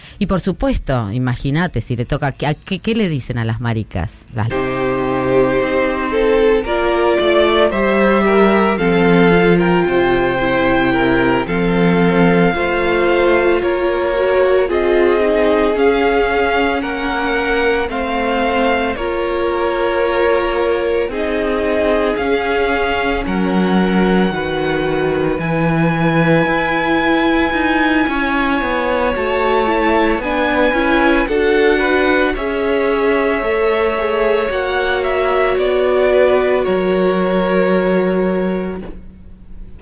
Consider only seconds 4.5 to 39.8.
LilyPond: <<
  \new Staff \with { instrumentName = "violin" } { \time 4/4 \tempo 4 = 56 c''2 d''4 e''4 | f''8. g''4.~ g''16 f''4.~ | f''8 cis''4 dis''4 f''4 fis''8~ | fis''8 f''4 cis''2 dis''8~ |
dis''8 f''4 fis''2 gis''8~ | gis''2. a''4 | gis''4 fis''4 e''2 | fis''8 e''8 d''4 cis''2 | }
  \new Staff \with { instrumentName = "violin" } { \time 4/4 g'4. a'8 ais'8 d''8 c''8 ais'8 | a'8. ais'16 c''4 ais'8 a'4 c''8~ | c''8 ais'4 gis'2 ais'8~ | ais'8 c''4 ais'2 gis'8~ |
gis'4. ais'4 b'4.~ | b'2 cis''2 | b'4 a'8 b'8 cis''2~ | cis''4. b'8 ais'2 | }
  \new Staff \with { instrumentName = "viola" } { \time 4/4 dis'2 f'4 g'4 | c'8 f'4 e'4 c'4 f'8~ | f'4 fis'8 f'8 dis'8 cis'4.~ | cis'8 c'4 f'2 dis'8~ |
dis'8 cis'2 fis'4 e'8~ | e'2. fis'8 e'8 | d'8 e'8 fis'4 gis'4 a'8 gis'8 | fis'1 | }
  \new Staff \with { instrumentName = "cello" } { \time 4/4 c4 c'4 ais8 a8 g4 | f4 c4. f4 a8~ | a8 ais4 c'4 cis'4 ais8~ | ais8 a4 ais2 c'8~ |
c'8 cis'4 fis4 dis4 e8~ | e8 e'4 dis'8 cis'8 b8 a4 | b8 cis'8 d'4 cis'4 a4 | ais4 b4 fis2 | }
>>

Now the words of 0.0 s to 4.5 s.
Y por supuesto, imagínate si le toca, ¿qué, qué, le dicen a las maricas, las